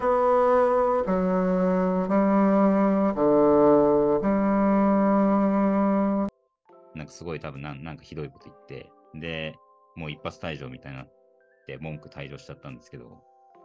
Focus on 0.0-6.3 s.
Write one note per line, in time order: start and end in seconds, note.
0.00 1.03 B3
1.06 2.08 F#3
2.08 3.13 G3
3.14 4.20 D3
4.21 6.29 G3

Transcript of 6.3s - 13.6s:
なんかすごい多分なんなんかひどいこと言って、で、もう一発退場みたいになって、文句退場しちゃったんですけど、